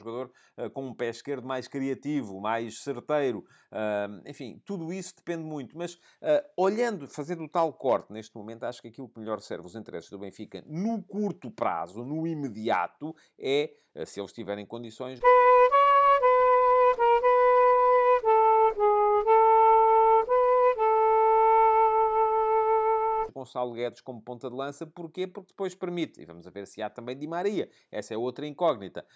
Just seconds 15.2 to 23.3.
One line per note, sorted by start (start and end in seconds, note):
15.22 15.69 B4
15.69 16.19 C#5
16.19 16.95 B4
16.97 17.20 A#4
17.20 18.21 B4
18.22 18.72 A4
18.75 19.23 G#4
19.23 20.24 A4
20.26 20.75 B4
20.75 23.27 A4